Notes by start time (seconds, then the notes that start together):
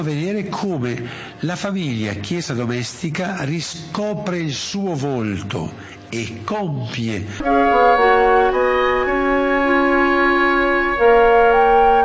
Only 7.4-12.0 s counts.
7.40 C#4 G#4 C#5 F5
7.71 B3
7.96 A#3 F#4 F#5
8.51 B3 D#5 G#5
9.06 C#4 C#5
9.63 F4
10.96 A#3 A#4 F5
11.52 G5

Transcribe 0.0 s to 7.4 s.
a vedere come la famiglia Chiesa domestica riscopre il suo volto e compie